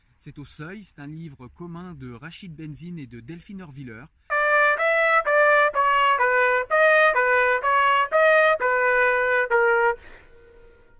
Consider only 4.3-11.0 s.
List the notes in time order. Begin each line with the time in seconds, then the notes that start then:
4.30 D5
4.77 E5
5.25 D5
5.74 C#5
6.18 B4
6.70 D#5
7.14 B4
7.62 C#5
8.12 D#5
8.60 B4
9.50 A#4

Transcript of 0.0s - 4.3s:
C'est au seuil, c'est un livre commun de Rachid Benzine et de Delphine Orviller.